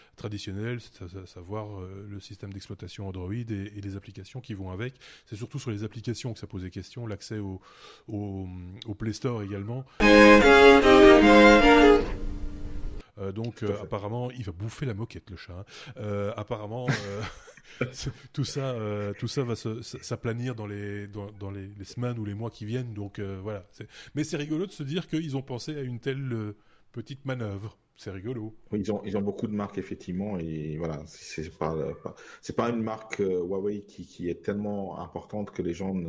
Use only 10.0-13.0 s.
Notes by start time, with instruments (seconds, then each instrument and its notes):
10.00 cello G#3, viola D#4, violin C5 G#5
10.40 viola C#4, cello C#4, violin G#4 F5
10.82 cello C4, viola D#4, violin G4 D#5
11.04 cello A#3
11.20 cello G#3, violin C5 F5
11.60 cello A#3, viola D4, violin A#4
11.81 violin G#4